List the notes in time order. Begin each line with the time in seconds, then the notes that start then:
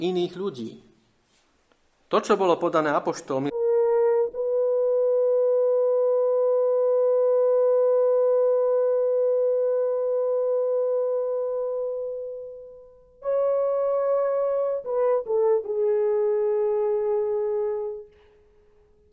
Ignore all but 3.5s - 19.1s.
3.50 A#4
4.33 B4
13.21 C#5
14.84 B4
15.26 A4
15.64 G#4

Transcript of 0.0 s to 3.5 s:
iných ľudí, to, čo bolo podané apoštolmi,